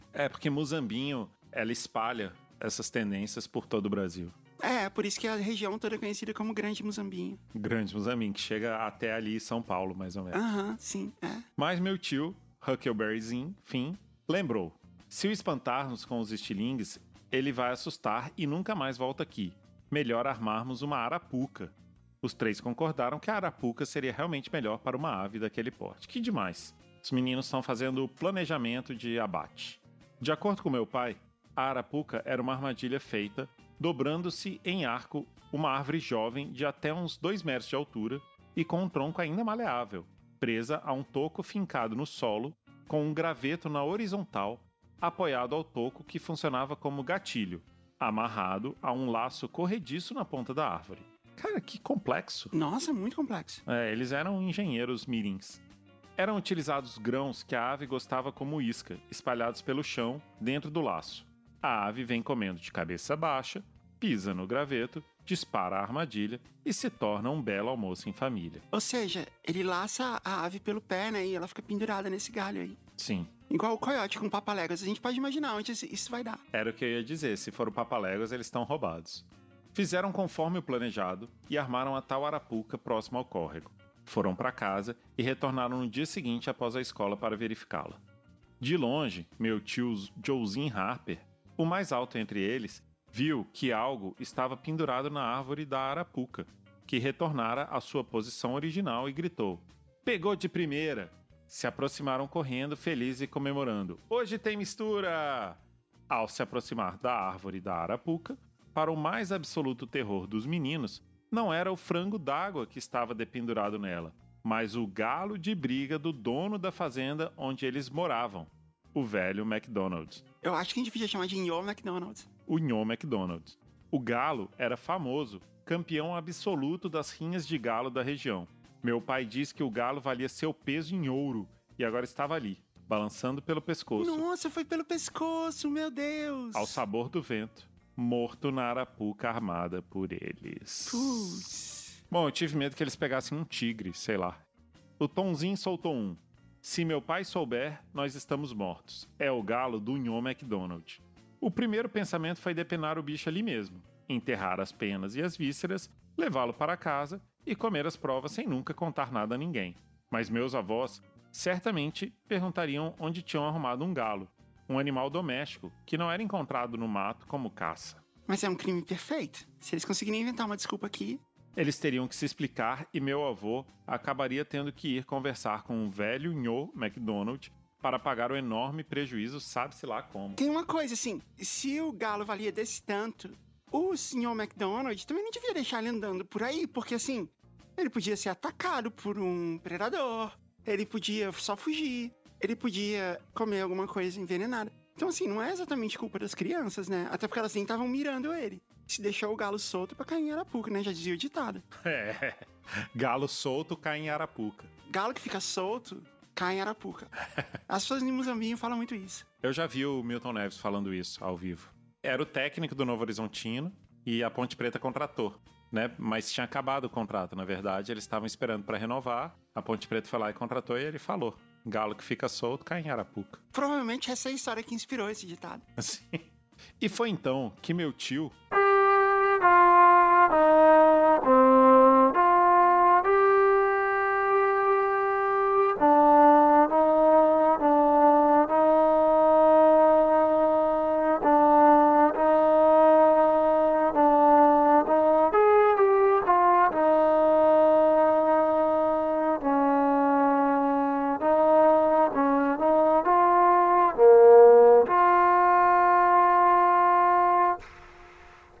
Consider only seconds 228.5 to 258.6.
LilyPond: \new Staff \with { instrumentName = "trombone" } { \time 4/4 \tempo 4 = 66 g'4 f'4 dis'4 c'4 | f'4 g'2. | d'4 dis'4 d'4 dis'4~ | dis'2 d'4 dis'4~ |
dis'4 d'4 dis'8 gis'8 g'8 f'8 | dis'2. cis'4~ | cis'4 dis'4 cis'8 dis'8 f'4 | ais4 f'2. | }